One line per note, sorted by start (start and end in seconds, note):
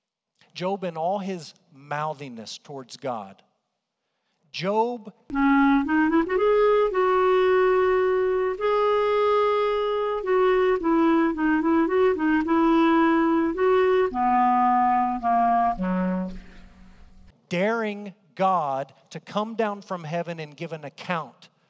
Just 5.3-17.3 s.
5.30 5.85 C#4
5.85 6.09 D#4
6.09 6.23 E4
6.26 6.37 F#4
6.37 6.90 G#4
6.90 8.56 F#4
8.58 10.23 G#4
10.23 10.78 F#4
10.80 11.34 E4
11.34 11.61 D#4
11.61 11.87 E4
11.87 12.15 F#4
12.15 12.42 D#4
12.44 13.54 E4
13.54 14.09 F#4
14.10 15.20 B3
15.20 15.75 A#3
15.76 16.31 F#3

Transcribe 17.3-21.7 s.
daring God to come down from heaven and give an account